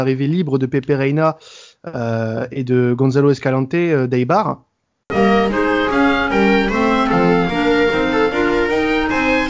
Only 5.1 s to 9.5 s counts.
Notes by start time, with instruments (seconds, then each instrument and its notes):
5.10 double bass G3, clarinet A#3, viola A#4, oboe D#5
5.49 double bass G#3, clarinet D#4, viola G#4, oboe C5
5.91 double bass C#4, clarinet C#4, oboe F5
6.30 double bass G3, viola A#4, oboe G5
6.69 double bass A3, clarinet C4, viola C5, oboe E5
7.06 double bass F3, viola A4, oboe F5
7.47 double bass A#3, clarinet D4, viola A#4
7.88 double bass C4, clarinet D#4
8.12 viola A4
8.31 double bass D4, clarinet F4, viola A#4
8.68 double bass D#4, clarinet D#4, oboe G5
9.09 double bass C4, viola C5, oboe G#5